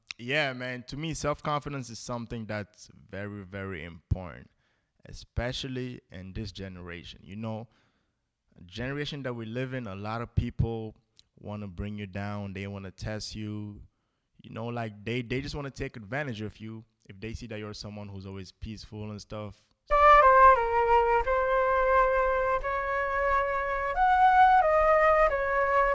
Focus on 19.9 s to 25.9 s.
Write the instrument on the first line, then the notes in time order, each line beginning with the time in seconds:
flute
19.90 D5
20.21 C5
20.55 A#4
21.25 C5
22.62 C#5
23.94 F#5
24.61 D#5
25.29 C#5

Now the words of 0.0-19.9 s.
yeah, man. To me, self confidence is something that's very, very important, especially in this generation. You know, generation that we live in, a lot of people want to bring you down. They want to test you. You know, like they they just want to take advantage of you if they see that you're someone who's always peaceful and stuff,